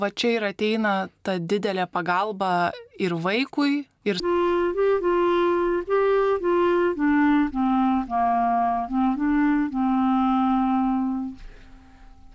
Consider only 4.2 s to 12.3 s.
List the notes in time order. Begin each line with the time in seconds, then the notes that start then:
4.20 F4
4.74 G4
5.00 F4
5.87 G4
6.40 F4
6.94 D4
7.50 C4
8.07 A#3
8.88 C4
9.15 D4
9.69 C4